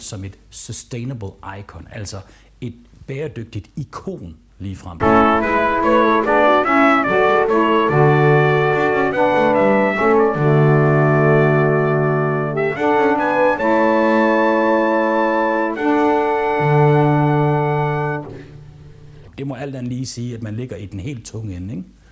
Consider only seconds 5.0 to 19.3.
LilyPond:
<<
  \new Staff \with { instrumentName = "trumpet" } { \time 4/4 \tempo 4 = 145 a'4 b'4 cis''4 d''4 | e''4 d''4 cis''4 d''4~ | d''2 fis''4 e''4~ | e''8 d''2.~ d''8~ |
d''2~ d''16 e''8 fis''4 gis''16~ | gis''8. a''2.~ a''16~ | a''2 fis''2~ | fis''1 | }
  \new Staff \with { instrumentName = "horn" } { \time 4/4 e'2 b'8 a'8 gis'8 fis'8 | e'4 a'2.~ | a'2 b'2 | a'4 fis'2.~ |
fis'2~ fis'16 g'8 a'4 b'16~ | b'8. cis''2.~ cis''16~ | cis''2 a'2~ | a'1 | }
  \new Staff \with { instrumentName = "saxophone" } { \time 4/4 cis'4 e'2 d'4 | cis'4 fis'4 e'4 fis'4~ | fis'2 d'2 | cis'4 a2.~ |
a2~ a8. d'4~ d'16~ | d'8. e'2.~ e'16~ | e'2 d'2~ | d'1 | }
  \new Staff \with { instrumentName = "double bass" } { \time 4/4 a4 gis4 a4 b4 | cis'4 fis8 gis8 a4 d4~ | d4 d'8 cis'8 b8 a8 g4 | a4 d2.~ |
d2~ d8. d'8 cis'8 b16~ | b8. a2.~ a16~ | a2 d'2 | d1 | }
>>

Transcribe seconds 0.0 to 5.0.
som et sustainable icon, altså et bæredygtigt ikon lige frem.